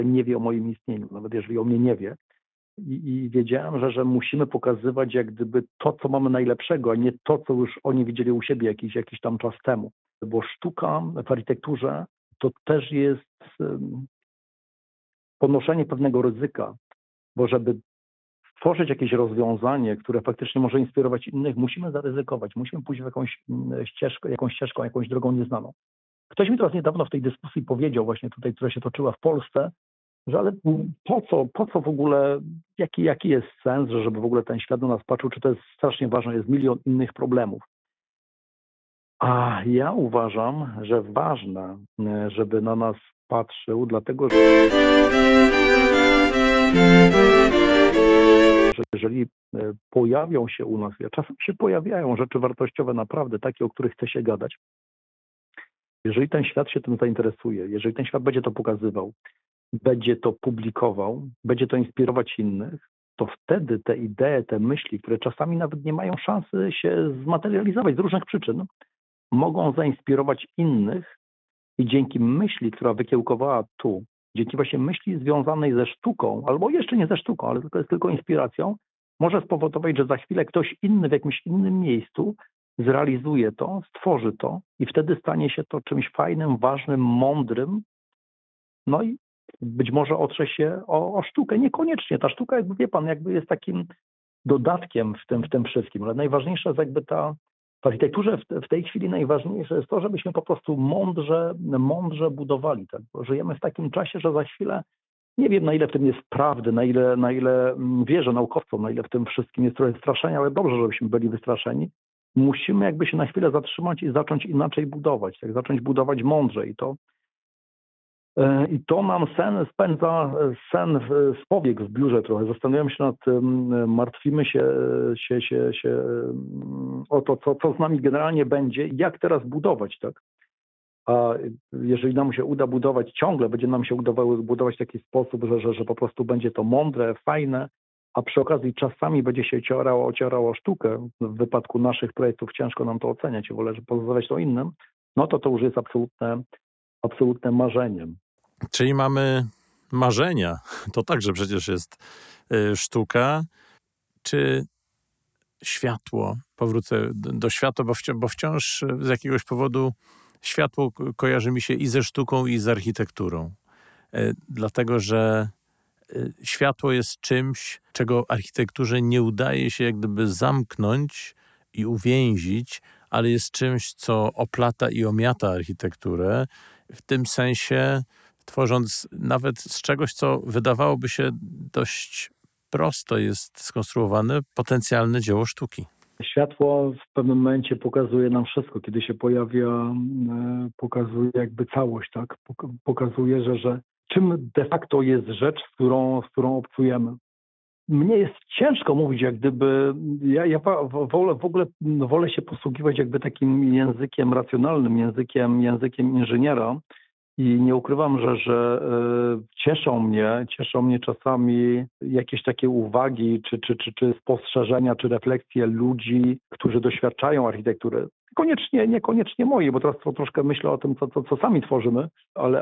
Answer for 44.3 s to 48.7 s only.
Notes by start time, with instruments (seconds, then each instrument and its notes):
44.30 cello A3, viola E4, violin A4 C5
44.69 cello B3, viola D4, violin G4 D5
45.08 viola C4, cello C4, violin E5
45.49 cello B3, viola D4, violin G5
45.70 viola C4
45.90 viola D4, violin F5
46.29 cello C4, viola C4, violin E5
46.72 cello F3, violin A4 F5
47.10 cello G3, viola A#3, violin G4 E5
47.30 cello A3, viola C4
47.50 cello A#3, viola D4, violin F4 D5
47.73 violin G4
47.91 cello A3, viola E4, violin A4 C#5
48.56 violin G4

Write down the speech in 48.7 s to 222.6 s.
że jeżeli e, pojawią się u nas, ja czasem się pojawiają rzeczy wartościowe naprawdę, takie, o których chce się gadać. Jeżeli ten świat się tym zainteresuje, jeżeli ten świat będzie to pokazywał, będzie to publikował, będzie to inspirować innych, to wtedy te idee, te myśli, które czasami nawet nie mają szansy się zmaterializować z różnych przyczyn, mogą zainspirować innych i dzięki myśli, która wykiełkowała tu, dzięki właśnie myśli związanej ze sztuką, albo jeszcze nie ze sztuką, ale tylko jest tylko inspiracją, może spowodować, że za chwilę ktoś inny w jakimś innym miejscu zrealizuje to, stworzy to i wtedy stanie się to czymś fajnym, ważnym, mądrym. No i być może otrze się o, o sztukę. Niekoniecznie. Ta sztuka, jakby wie pan, jakby jest takim dodatkiem w tym, w tym wszystkim, ale najważniejsza jest jakby ta, w architekturze w, tej chwili najważniejsze jest to, żebyśmy po prostu mądrze, mądrze budowali. Tak? Żyjemy w takim czasie, że za chwilę nie wiem, na ile w tym jest prawdy, na ile, na ile mm, wierzę naukowcom, na ile w tym wszystkim jest trochę straszenia, ale dobrze, żebyśmy byli wystraszeni. Musimy jakby się na chwilę zatrzymać i zacząć inaczej budować, tak? zacząć budować mądrzej. To, E, I to nam sen spędza, sen z powiek w biurze trochę. Zastanawiamy się nad tym, martwimy się, się, się, się o to, co, co z nami generalnie będzie jak teraz budować, tak? A jeżeli nam się uda budować ciągle, będzie nam się udawało budować w taki sposób, że, że, że po prostu będzie to mądre, fajne, a przy okazji czasami będzie się ocierało, ocierało sztukę. W wypadku naszych projektów ciężko nam to oceniać, wolę pozostawiać to innym, no to to już jest absolutne, absolutne marzeniem. Czyli mamy marzenia. To także przecież jest y, sztuka. Czy światło, powrócę do światła, bo, bo wciąż z jakiegoś powodu światło kojarzy mi się i ze sztuką, i z architekturą. E, dlatego, że światło jest czymś, czego architekturze nie udaje się jak gdyby zamknąć i uwięzić, ale jest czymś, co oplata i omiata architekturę. W tym sensie tworząc nawet z czegoś, co wydawałoby się dość prosto jest skonstruowane, potencjalne dzieło sztuki. Światło w pewnym momencie pokazuje nam wszystko. Kiedy się pojawia, e, pokazuje jakby całość, tak? Pokazuje, że, że czym de facto jest rzecz, z którą, z którą obcujemy. Mnie jest ciężko mówić, jak gdyby. Ja, ja wolę, w ogóle wolę się posługiwać jakby takim językiem racjonalnym, językiem, językiem inżyniera, i nie ukrywam, że, że e, cieszą mnie, cieszą mnie czasami jakieś takie uwagi, czy, czy, czy, czy spostrzeżenia, czy refleksje ludzi, którzy doświadczają architektury. Koniecznie, niekoniecznie moi, bo teraz troszkę myślę o tym, co, co, co sami tworzymy, ale,